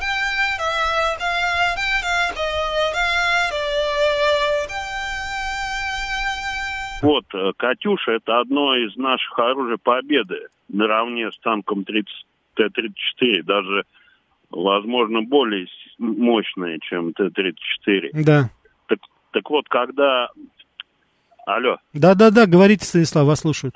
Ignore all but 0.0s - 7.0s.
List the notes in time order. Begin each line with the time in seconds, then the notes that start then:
0.00 G5
0.58 E5
1.19 F5
1.76 G5
2.02 F5
2.36 D#5
2.93 F5
3.50 D5
4.68 G5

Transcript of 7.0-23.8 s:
вот, э, Катюша это одно из наших оружий победы наравне с танком 30 Т-34, даже, возможно, более мощное, чем Т-34. Да. Так вот, когда... Алло. Да-да-да, говорите, Станислав, вас слушают.